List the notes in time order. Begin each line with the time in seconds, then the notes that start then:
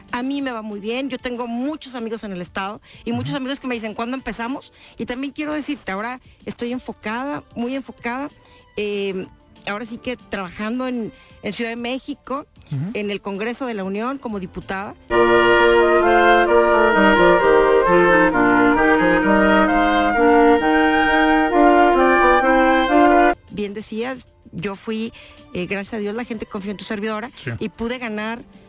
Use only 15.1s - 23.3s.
15.10 A#2 F4 A#4 D5
15.57 A#3
15.79 D#5
15.99 A3 C5 F5
16.46 A#3 A#4 D5
16.72 A3
16.92 G3 D#4 D#5
17.14 F3 F4 D5
17.39 D#3 G4 C5
17.85 F3 F4 A4
18.08 D#4
18.30 A#2 D4 F4 A#4
18.74 D#3 D#4 G4
18.97 F3 G#4
19.21 G3 A#4 D#5
19.67 G#3 C5 F5
20.14 A#3 D4 A#4
20.59 D#3 D#4 G5
21.06 D#4
21.48 D4 F4 F5
21.93 C4 D5 G5
22.21 B3
22.40 C4 E4 C5
22.88 D4 F4 F5
23.09 B4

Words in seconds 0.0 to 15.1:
A mí me va muy bien, yo tengo muchos amigos en el Estado y muchos amigos que me dicen, ¿cuándo empezamos? Y también quiero decirte, ahora estoy enfocada, muy enfocada. Eh, ahora sí que trabajando en, Ciudad de México, en el Congreso de la Unión como diputada,